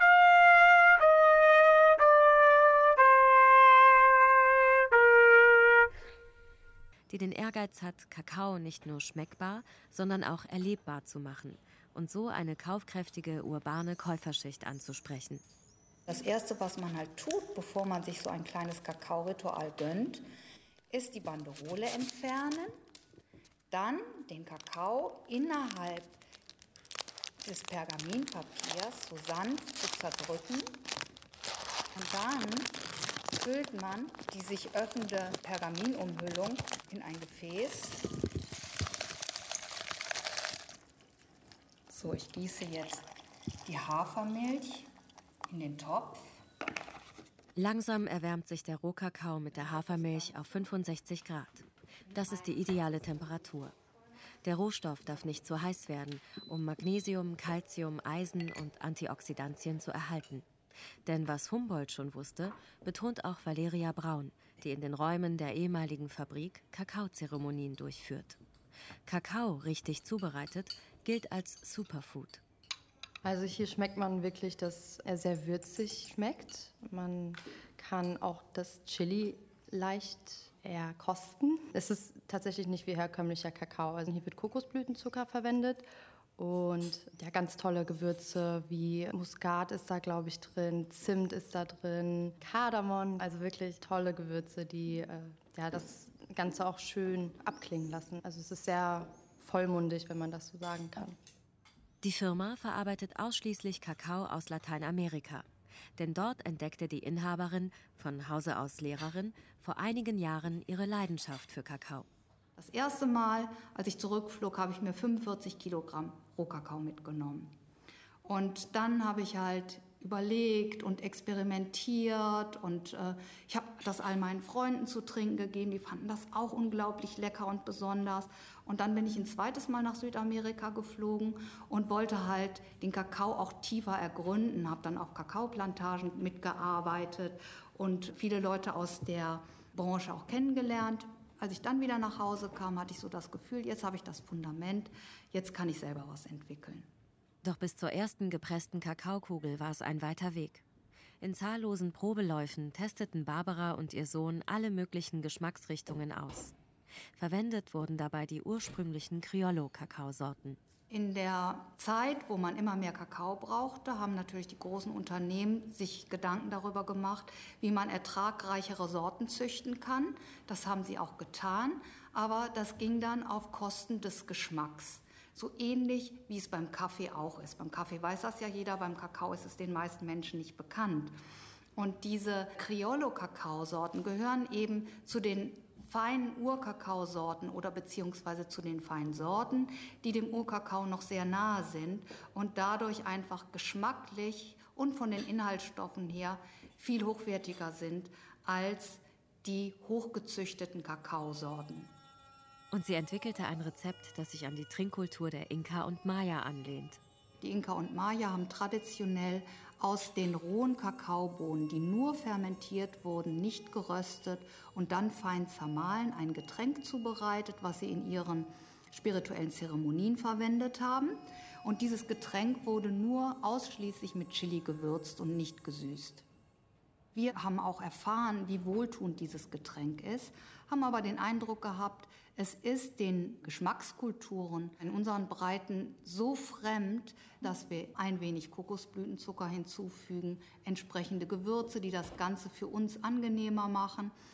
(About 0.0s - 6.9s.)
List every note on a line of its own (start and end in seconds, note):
0.00 0.98 F5
1.00 1.98 D#5
1.99 2.97 D5
2.97 4.91 C5
4.91 5.90 A#4